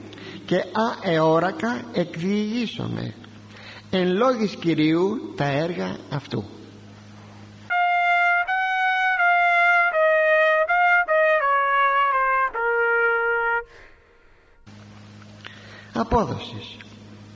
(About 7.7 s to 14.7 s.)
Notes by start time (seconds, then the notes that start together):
7.70 F5
8.47 F#5
9.17 F5
9.92 D#5
10.67 F5
11.07 D#5
11.40 C#5
12.12 C5
12.54 A#4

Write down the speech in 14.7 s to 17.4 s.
Απόδοσης.